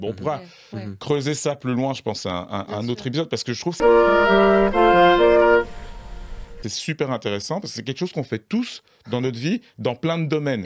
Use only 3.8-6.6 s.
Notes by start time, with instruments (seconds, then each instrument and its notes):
3.80 bassoon A#3, clarinet F4, oboe A#4, flute D5
4.06 bassoon G#3
4.25 bassoon G3, clarinet G4, flute E5
4.72 bassoon A3, clarinet F4, oboe C5, flute F5
4.92 bassoon F3
5.17 bassoon A#3, flute D5
5.40 oboe A#4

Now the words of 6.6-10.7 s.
c'est super intéressant, parce que c'est quelque chose qu'on fait tous dans notre vie, dans plein de domaines.